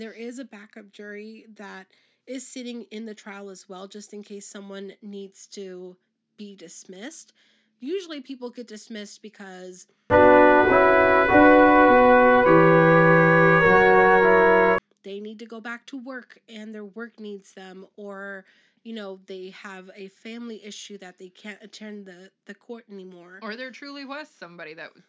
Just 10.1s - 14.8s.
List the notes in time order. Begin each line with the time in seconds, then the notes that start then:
10.10 B3 D4 F#4 B4
10.69 C#4 E4
11.27 D4 F#4 B4
11.88 B3
12.45 E3 G4 C#5
13.60 F#3 F#4 A#4
14.22 E4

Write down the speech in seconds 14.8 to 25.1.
they need to go back to work and their work needs them or you know they have a family issue that they can't attend the the court anymore or there truly was somebody that